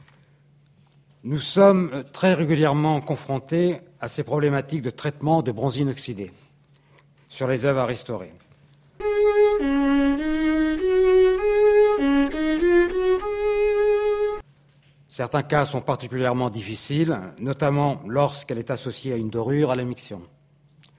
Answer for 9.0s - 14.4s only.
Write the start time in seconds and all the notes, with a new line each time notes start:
9.00 G#4
9.60 C#4
10.18 D#4
10.79 F#4
11.38 G#4
11.98 C#4
12.33 D#4
12.59 F4
12.90 F#4
13.20 G#4